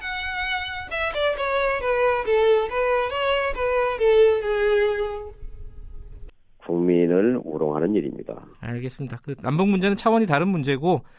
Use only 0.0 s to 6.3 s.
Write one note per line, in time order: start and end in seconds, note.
0.00 0.88 F#5
0.91 1.12 E5
1.14 1.36 D5
1.37 1.81 C#5
1.81 2.24 B4
2.25 2.69 A4
2.69 3.10 B4
3.10 3.53 C#5
3.54 3.98 B4
3.98 4.41 A4
4.41 5.29 G#4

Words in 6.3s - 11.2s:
국민을 우롱하는 일입니다. 알겠습니다. 그 남북 문제는 차원이 다른 문제고